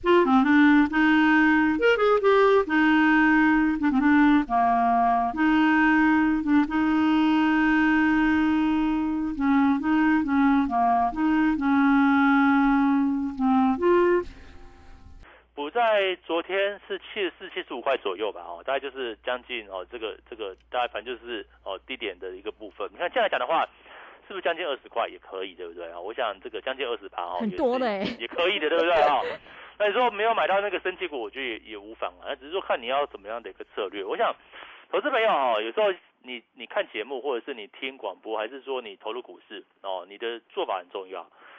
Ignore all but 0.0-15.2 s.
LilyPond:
\new Staff \with { instrumentName = "clarinet" } { \time 4/4 \tempo 4 = 135 f'8 c'8 d'4 dis'2 | ais'8 gis'8 g'4 dis'2~ | dis'8 d'16 c'16 d'4 ais2 | dis'2~ dis'8 d'8 dis'4~ |
dis'1~ | dis'4 cis'4 dis'4 cis'4 | ais4 dis'4 cis'2~ | cis'2 c'4 f'4 | }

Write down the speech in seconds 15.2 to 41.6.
补在昨天是七十四、七十五块左右吧，哦，大概就是将近哦，这个这个大概反正就是哦低点的一个部分。你看这样来讲的话，是不是将近二十块也可以，对不对啊？我想这个将近二十趴哈，很多嘞，也可以的，对不对啊？那你说没有买到那个升气股，我觉得也也无妨啊。那只是说看你要怎么样的一个策略。我想，投资朋友哈，有时候你你看节目，或者是你听广播，还是说你投入股市哦，你的做法很重要。